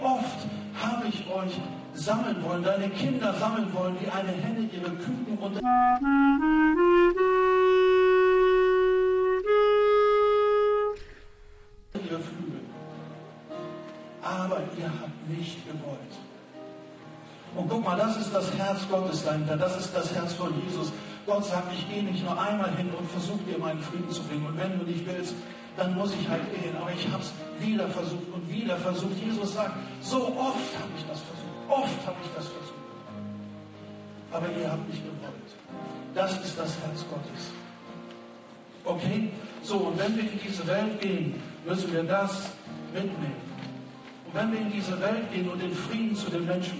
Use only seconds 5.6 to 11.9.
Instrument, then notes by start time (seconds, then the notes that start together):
clarinet
5.60 B3
5.99 C#4
6.38 D#4
6.75 F4
7.14 F#4
9.43 G#4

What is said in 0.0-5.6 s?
oft habe ich euch sammeln wollen, deine Kinder sammeln wollen, wie eine Henne ihre Küken unter